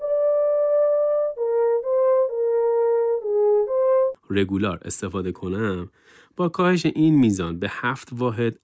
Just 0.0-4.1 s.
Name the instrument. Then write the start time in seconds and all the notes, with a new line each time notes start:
horn
0.00 D5
1.37 A#4
1.83 C5
2.29 A#4
3.21 G#4
3.67 C5